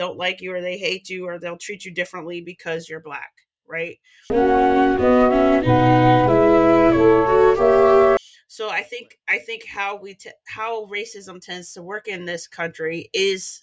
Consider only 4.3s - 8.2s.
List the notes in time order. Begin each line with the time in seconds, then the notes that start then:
4.30 A#3 C#4 F#4 F#5
4.97 B3 D#5
5.29 C#4 E5
5.62 B2 D#4 B4 F#5
6.25 G#3 E4 E5
6.91 A3 A4 C#5
7.27 F#4
7.55 A#3 G4 C#5 E5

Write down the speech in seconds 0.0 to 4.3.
don't like you or they hate you or they'll treat you differently because you're black, right?